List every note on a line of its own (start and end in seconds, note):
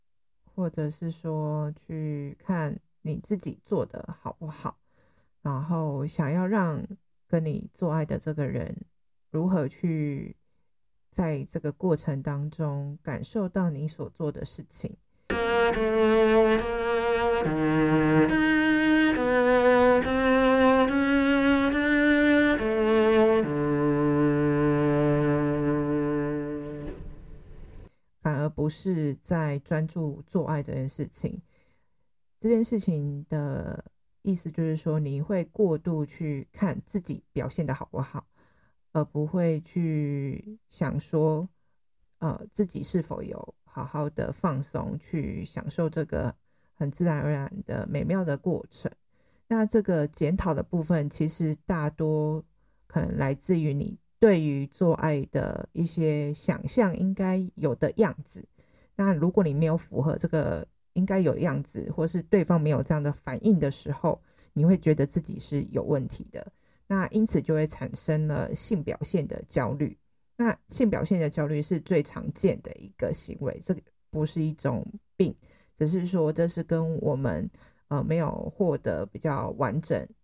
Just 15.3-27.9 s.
15.30 15.73 A#3
15.74 16.59 A3
16.59 17.45 A#3
17.45 18.29 D#3
18.29 19.15 D#4
19.15 20.01 B3
20.04 20.88 C4
20.88 21.72 C#4
21.72 22.57 D4
22.59 23.43 A3
23.43 26.86 D3